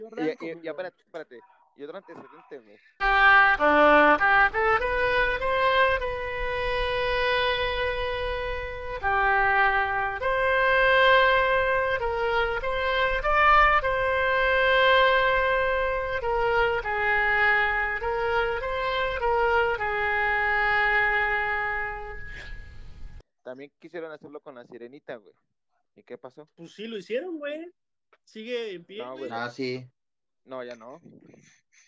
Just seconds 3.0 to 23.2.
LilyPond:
\new Staff \with { instrumentName = "oboe" } { \time 4/4 \tempo 4 = 100 g'4 d'4 g'8 a'8 b'4 | c''4 b'2.~ | b'2 g'2 | c''2. ais'4 |
c''4 d''4 c''2~ | c''2 ais'4 gis'4~ | gis'4 ais'4 c''4 ais'4 | gis'1 | }